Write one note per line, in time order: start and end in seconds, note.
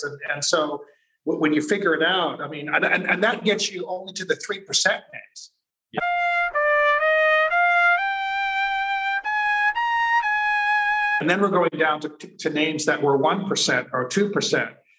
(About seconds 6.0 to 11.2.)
6.00 6.50 F5
6.53 6.99 D5
6.99 7.49 D#5
7.50 7.97 F5
7.97 9.21 G5
9.23 9.73 G#5
9.74 10.22 A#5
10.22 11.20 G#5